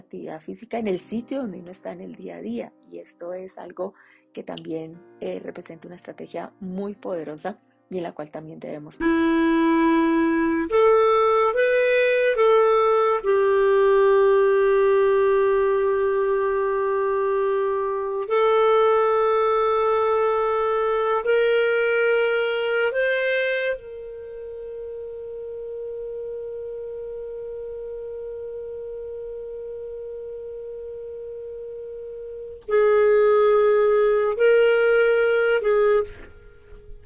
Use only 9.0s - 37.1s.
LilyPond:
\new Staff \with { instrumentName = "clarinet" } { \time 4/4 \tempo 4 = 71 e'2 a'4 b'4 | a'4 g'2.~ | g'2. a'4~ | a'2~ a'8 ais'4.~ |
ais'8 c''4 ais'2~ ais'8~ | ais'1~ | ais'1 | gis'2 ais'4. gis'8 | }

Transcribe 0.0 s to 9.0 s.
actividad física en el sitio donde uno está en el día a día. Y esto es algo que también eh, representa una estrategia muy poderosa y en la cual también debemos